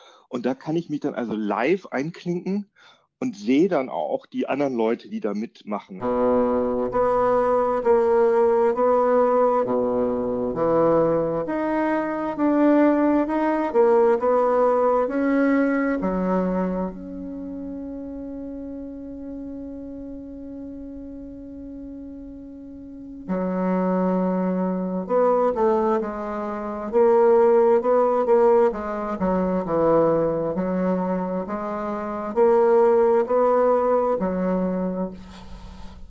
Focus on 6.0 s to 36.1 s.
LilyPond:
\new Staff \with { instrumentName = "bassoon" } { \time 4/4 \tempo 4 = 66 b,4 b4 ais4 b4 | b,4 e4 dis'4 d'4 | dis'8 ais8 b4 cis'4 fis4 | cis'1~ |
cis'2. fis4~ | fis4 b8 a8 gis4 ais4 | b8 ais8 gis8 fis8 e4 fis4 | gis4 ais4 b4 fis4 | }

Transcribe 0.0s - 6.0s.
Und da kann ich mich dann also live einklinken und sehe dann auch die anderen Leute, die da mitmachen.